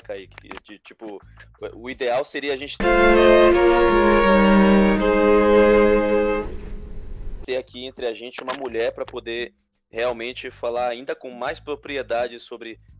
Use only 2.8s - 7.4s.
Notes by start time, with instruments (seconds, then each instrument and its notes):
2.80 cello A3, viola F4, violin C5 F5
3.15 violin D#5
3.51 cello A#3, violin A#4 C#5
3.89 cello G#3
4.23 cello G3, viola D#4
4.97 cello G#3, violin G#4 C5